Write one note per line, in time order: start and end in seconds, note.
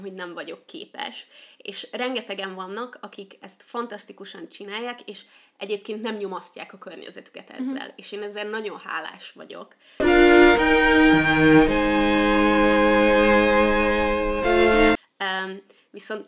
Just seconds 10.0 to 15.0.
10.00 10.55 D4
10.00 10.56 F4
10.00 11.67 A#4
10.06 10.58 F5
10.56 14.41 D#4
10.56 11.12 D#4
10.56 11.68 G5
11.12 11.67 D#3
11.67 14.42 G#3
11.67 14.95 C5
11.67 14.43 G#5
14.43 14.95 A3
14.43 14.71 F4
14.43 14.95 F5
14.73 14.95 D#4